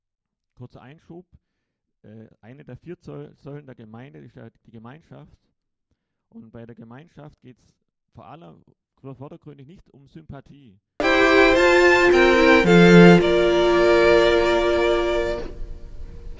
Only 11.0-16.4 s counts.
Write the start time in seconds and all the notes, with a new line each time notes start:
11.00 E4 G4 C5 G5
11.55 F4 A5
12.11 C4 A#4 G5
12.36 E4
12.64 F3 F4 A4 F5
13.19 A#3 A#4 D5